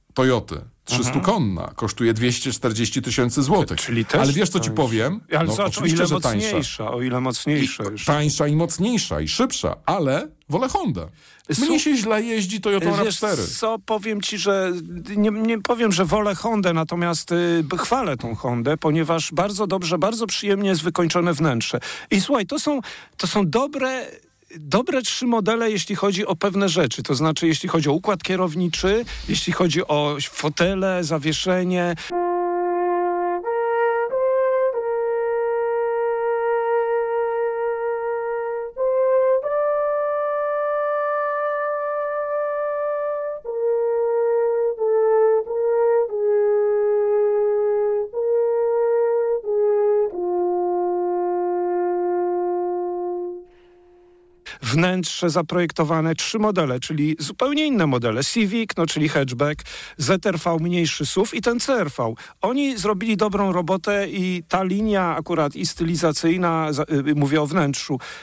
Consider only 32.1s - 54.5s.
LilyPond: \new Staff \with { instrumentName = "horn" } { \time 4/4 \tempo 4 = 90 f'2 ais'4 c''4 | ais'1~ | ais'2 c''4 d''4~ | d''1~ |
d''4 ais'2 a'4 | ais'4 gis'2. | ais'2 gis'4 f'4~ | f'1 | }